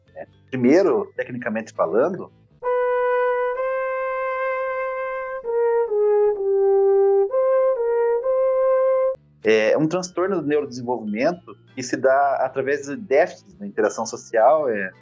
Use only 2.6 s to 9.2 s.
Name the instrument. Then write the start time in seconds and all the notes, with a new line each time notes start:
horn
2.62 B4
3.56 C5
5.44 A#4
5.88 G#4
6.35 G4
7.29 C5
7.76 A#4
8.22 C5